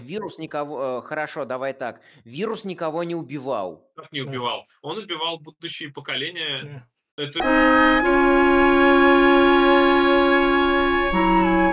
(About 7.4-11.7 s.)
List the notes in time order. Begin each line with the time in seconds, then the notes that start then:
7.40 C4 D#4 D#5 G#5
8.01 C#4 F4 C#5
11.11 F#3 E4 A#5
11.43 G#5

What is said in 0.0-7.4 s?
вирус никого, э, хорошо, давай так, вирус никого не убивал. Как не убивал? Он убивал будущие поколения. Это,